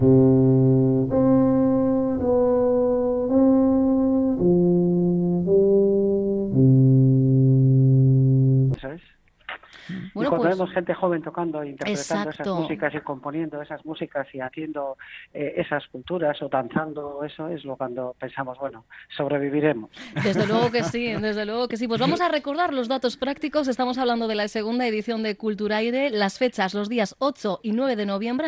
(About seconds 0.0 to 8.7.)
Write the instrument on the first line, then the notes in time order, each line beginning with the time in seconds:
tuba
0.00 C3
1.10 C4
2.20 B3
3.29 C4
4.39 F3
5.45 G3
6.52 C3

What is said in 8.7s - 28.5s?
eso es. Bueno, y cuando pues- vemos gente joven tocando, e interpretando Exacto. esas músicas y componiendo esas músicas y haciendo eh, esas culturas o danzando, eso es lo cuando pensamos, bueno, sobreviviremos. Desde luego que sí, desde luego que sí. Pues vamos a recordar los datos prácticos. Estamos hablando de la segunda edición de Culturaire. Las fechas, los días 8 y 9 de noviembre.